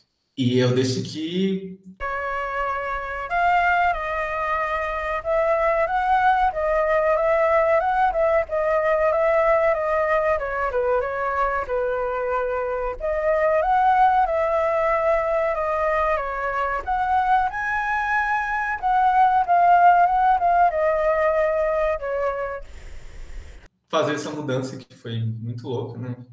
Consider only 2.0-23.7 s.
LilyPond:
\new Staff \with { instrumentName = "flute" } { \time 4/4 \tempo 4 = 93 cis''2 f''4 dis''4~ | dis''4 e''4 fis''4 dis''4 | e''4 fis''8 e''8 dis''4 e''4 | dis''4 cis''8 b'8 cis''4 b'4~ |
b'4 dis''4 fis''4 e''4~ | e''4 dis''4 cis''4 fis''4 | gis''2 fis''4 f''4 | fis''8 f''8 dis''2 cis''4 | }